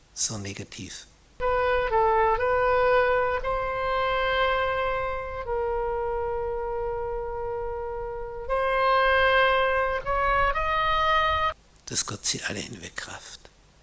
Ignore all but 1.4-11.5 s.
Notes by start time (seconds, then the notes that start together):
1.40 B4
1.90 A4
2.38 B4
3.42 C5
5.45 A#4
8.48 C5
10.04 C#5
10.53 D#5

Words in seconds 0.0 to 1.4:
so negativ,